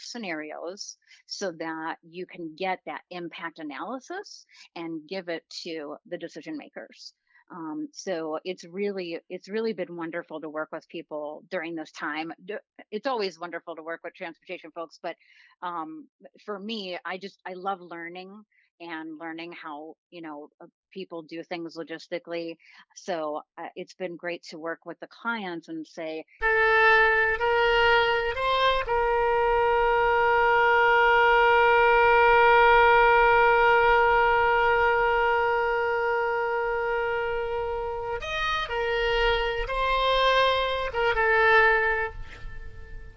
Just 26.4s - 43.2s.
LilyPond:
\new Staff \with { instrumentName = "oboe" } { \time 4/4 \tempo 4 = 122 a'2 ais'2 | c''4 ais'2.~ | ais'1~ | ais'1~ |
ais'1~ | ais'1 | dis''4 ais'2 c''4~ | c''4. ais'8 a'2 | }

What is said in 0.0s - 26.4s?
scenarios so that you can get that impact analysis and give it to the decision makers um, so it's really it's really been wonderful to work with people during this time. It's always wonderful to work with transportation folks, but um, for me, I just I love learning and learning how you know uh, people do things logistically. So uh, it's been great to work with the clients and say